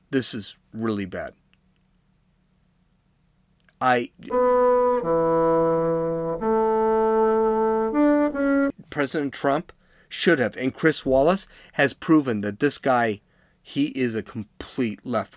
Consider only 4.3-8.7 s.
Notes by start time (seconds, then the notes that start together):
4.30 B3
5.02 E3
6.40 A3
7.92 D4
8.33 C#4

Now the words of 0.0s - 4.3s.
This is really bad. I